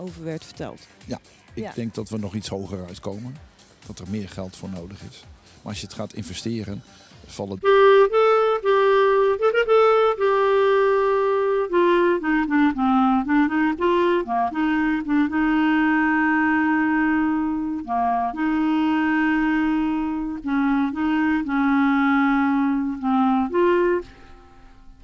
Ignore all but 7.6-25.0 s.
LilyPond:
\new Staff \with { instrumentName = "clarinet" } { \time 4/4 \tempo 4 = 117 g'4 a'4 g'4. a'16 ais'16 | a'4 g'2. | f'4 dis'8 d'8 c'4 d'8 dis'8 | f'4 ais8 dis'4 d'8 dis'4~ |
dis'1 | ais4 dis'2.~ | dis'4 cis'4 dis'4 cis'4~ | cis'2 c'4 f'4 | }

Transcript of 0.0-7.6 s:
over werd verteld. Ik Ja. denk dat we nog iets hoger uitkomen. Dat er meer geld voor nodig is. Maar als je het gaat investeren, vallen